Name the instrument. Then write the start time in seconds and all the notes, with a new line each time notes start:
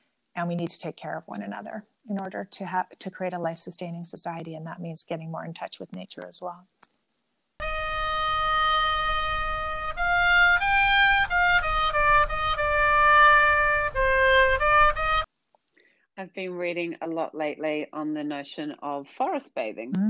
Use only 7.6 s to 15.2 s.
oboe
7.60 D#5
9.96 F5
10.60 G5
11.29 F5
11.61 D#5
11.92 D5
12.28 D#5
12.57 D5
13.94 C5
14.59 D5
14.95 D#5